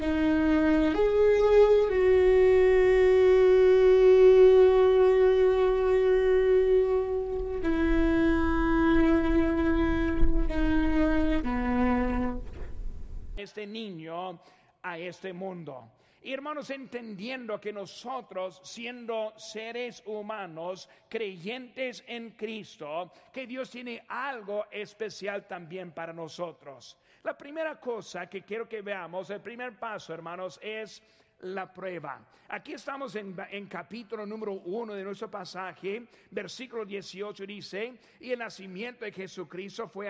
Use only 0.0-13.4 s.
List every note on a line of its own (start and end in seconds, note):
0.00 0.94 D#4
0.94 1.89 G#4
1.89 7.60 F#4
7.62 10.48 E4
10.48 11.42 D#4
11.42 12.38 B3